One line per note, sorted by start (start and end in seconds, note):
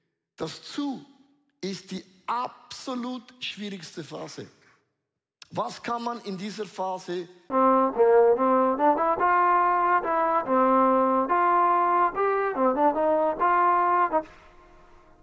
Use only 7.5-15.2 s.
7.50 7.92 C4
7.95 8.36 A#3
8.36 8.77 C4
8.77 8.96 D4
8.96 9.17 E4
9.19 10.03 F4
10.03 10.45 E4
10.45 11.29 C4
11.29 12.12 F4
12.15 12.55 G4
12.55 12.75 C4
12.75 12.94 D4
12.94 13.36 D#4
13.40 14.11 F4
14.11 14.22 D#4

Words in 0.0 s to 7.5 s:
Das Zu ist die absolut schwierigste Phase. Was kann man in dieser Phase